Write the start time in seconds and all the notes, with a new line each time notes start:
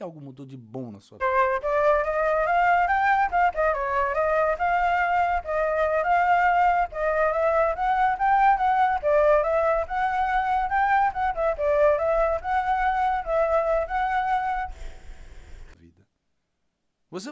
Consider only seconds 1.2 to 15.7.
1.20 C5
1.62 D5
2.04 D#5
2.46 F5
2.87 G5
3.31 F5
3.54 D#5
3.74 C#5
4.14 D#5
4.58 F5
5.44 D#5
6.03 F5
6.92 D#5
7.32 E5
7.75 F#5
8.18 G5
8.57 F#5
9.02 D5
9.43 E5
9.87 F#5
10.69 G5
11.13 F#5
11.34 E5
11.57 D5
11.98 E5
12.41 F#5
13.24 E5
13.87 F#5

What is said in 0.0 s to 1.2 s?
algo mudou de bom na sua